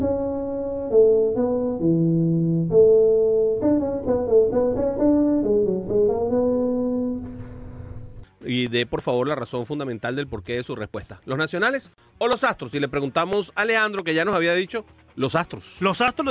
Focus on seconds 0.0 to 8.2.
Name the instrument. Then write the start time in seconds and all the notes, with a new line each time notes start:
tuba
0.00 C#4
0.90 A3
1.35 B3
1.79 E3
2.70 A3
3.61 D4
3.79 C#4
4.06 B3
4.27 A3
4.52 B3
4.75 C#4
4.98 D4
5.43 G#3
5.65 F#3
5.89 G#3
6.08 A#3
6.29 B3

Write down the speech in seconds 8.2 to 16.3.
Y dé por favor la razón fundamental del porqué de su respuesta. ¿Los nacionales o los astros? Si le preguntamos a Leandro, que ya nos había dicho, los Astros. Los Astros